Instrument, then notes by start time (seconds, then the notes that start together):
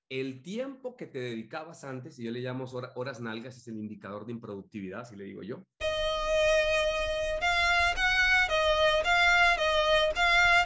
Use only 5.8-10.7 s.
violin
5.80 D#5
7.40 F5
7.96 F#5
8.49 D#5
9.04 F5
9.57 D#5
10.15 F5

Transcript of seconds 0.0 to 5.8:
el tiempo que te dedicabas antes, y yo le llamo horas nalgas, es el indicador de improductividad, así le digo yo,